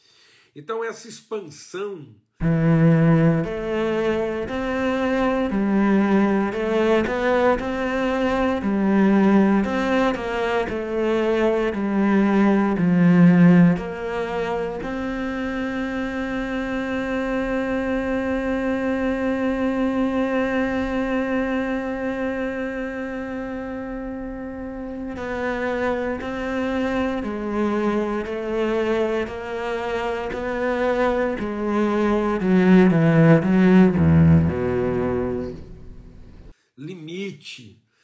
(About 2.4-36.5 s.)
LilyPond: \new Staff \with { instrumentName = "cello" } { \time 4/4 \tempo 4 = 58 e4 a4 c'4 g4 | a8 b8 c'4 g4 c'8 ais8 | a4 g4 f4 ais4 | c'1~ |
c'1~ | c'2 b4 c'4 | gis4 a4 ais4 b4 | gis4 fis8 e8 fis8 e,8 b,4 | }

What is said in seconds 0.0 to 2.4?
Então essa expansão,